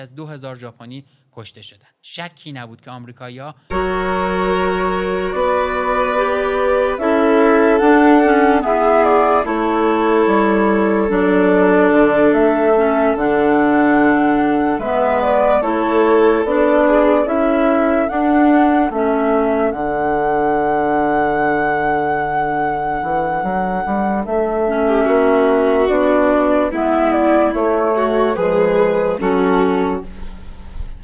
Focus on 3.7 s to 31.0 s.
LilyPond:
<<
  \new Staff \with { instrumentName = "flute" } { \time 4/4 \tempo 4 = 73 cis''2 d''2 | e''4 fis''4 e''8 d''8 cis''4~ | cis''4 d''4. e''4 fis''8~ | fis''4. e''8 d''8 cis''4 d''8~ |
d''8 e''4 fis''4 e''4 fis''8~ | fis''1~ | fis''4 e''2 d''4 | e''8 d''8 cis''4 b'4 a'4 | }
  \new Staff \with { instrumentName = "violin" } { \time 4/4 ais'2 b'2 | a'2 gis'4 a'4~ | a'1~ | a'4. b'4 a'4. |
gis'8 a'2.~ a'8~ | a'1~ | a'4.~ a'16 g'16 fis'2 | e'4. fis'8 gis'4 fis'4 | }
  \new Staff \with { instrumentName = "clarinet" } { \time 4/4 fis'2. g'4 | e'4 d'8 cis'8 b4 e'4~ | e'4 d'2 cis'8 d'8~ | d'4. b4 e'4 d'8~ |
d'8 e'4 d'4 cis'4 d'8~ | d'1~ | d'4. cis'4. d'4 | b4 a4 gis4 cis'4 | }
  \new Staff \with { instrumentName = "bassoon" } { \time 4/4 fis2 b2 | cis'4 d'4 e'4 a4 | g4 fis4 d8 a4 d8~ | d4. gis4 a4 b8~ |
b8 cis'4 d'4 a4 d8~ | d2.~ d8 e8 | fis8 g8 a4 ais4 b4 | gis4 a4 f4 fis4 | }
>>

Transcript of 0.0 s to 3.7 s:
از 2000 ژاپنی کشته شدند. شکی نبود که آمریکایی‌ها